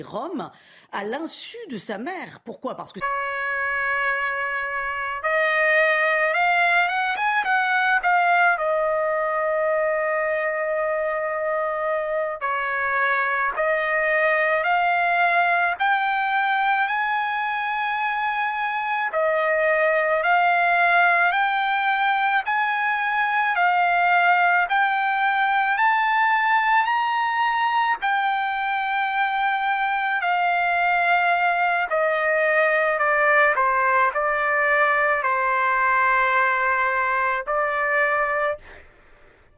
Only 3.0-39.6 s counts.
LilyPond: \new Staff \with { instrumentName = "trumpet" } { \time 4/4 \tempo 4 = 54 cis''2 dis''4 f''8 fis''16 gis''16 | fis''8 f''8 dis''2.~ | dis''8 cis''4 dis''4 f''4 g''8~ | g''8 gis''2 dis''4 f''8~ |
f''8 g''4 gis''4 f''4 g''8~ | g''8 a''4 ais''4 g''4.~ | g''8 f''4. dis''4 d''8 c''8 | d''4 c''2 d''4 | }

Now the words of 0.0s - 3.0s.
Rome à l'insu de sa mère. Pourquoi? Parce que